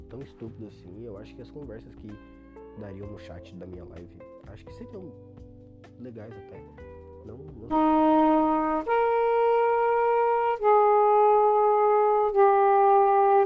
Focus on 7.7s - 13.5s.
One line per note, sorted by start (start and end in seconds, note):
7.70 8.84 D#4
8.85 10.58 A#4
10.59 12.31 G#4
12.31 13.45 G4